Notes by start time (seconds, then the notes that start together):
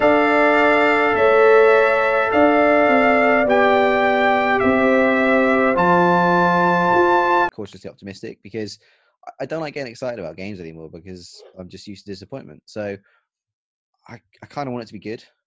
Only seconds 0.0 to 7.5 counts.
0.00 D4 A4 D5 F5
1.15 A3 C#5 E5
2.31 D4 D5 F5
2.88 C4
3.45 B3 G4 G5
4.59 C4 C5 E5
5.75 F3 F4 A5
6.94 F4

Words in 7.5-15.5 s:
cautiously optimistic because I- I don't like getting excited about games anymore because I'm just used to disappointment. So I I kind of want it to be good,